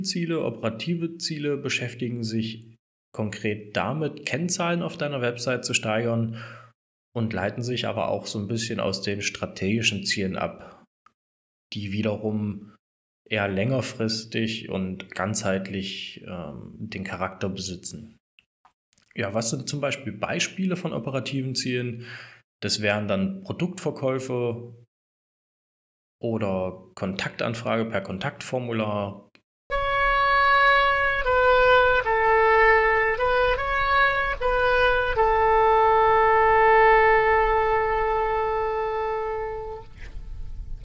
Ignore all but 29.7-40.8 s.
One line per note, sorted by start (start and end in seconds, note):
29.70 31.24 C#5
31.24 32.02 B4
32.04 33.18 A4
33.18 33.57 B4
33.57 34.35 C#5
34.40 35.16 B4
35.16 39.83 A4